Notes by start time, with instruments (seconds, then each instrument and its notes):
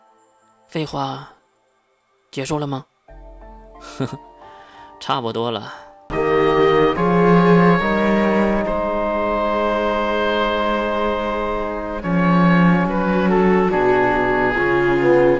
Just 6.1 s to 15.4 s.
6.10 cello D#3, trombone A#3, viola G4, oboe D#5
6.95 cello F3, trombone F4, viola G#4, oboe C#5
7.78 cello G3, trombone D#4, viola A#4
8.62 cello G#3, viola G#4, oboe C5
12.02 cello F3, trombone C#4, oboe C#5
12.83 cello F#3, viola F#4, oboe B4
13.29 oboe A4
13.69 cello B2, trombone D4, oboe G#4
14.55 cello C#3, trombone C#4, viola F4
15.00 trombone B3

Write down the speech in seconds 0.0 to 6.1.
废话，结束了吗？呵呵，差不多了。